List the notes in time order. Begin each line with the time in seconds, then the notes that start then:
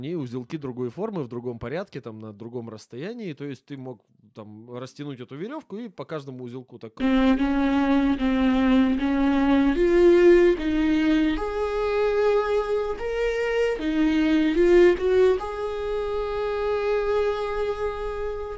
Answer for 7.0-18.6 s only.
7.00 C4
7.37 C#4
8.18 C4
8.99 C#4
9.76 F4
10.58 D#4
11.37 G#4
12.99 A#4
13.79 D#4
14.55 F4
14.97 F#4
15.39 G#4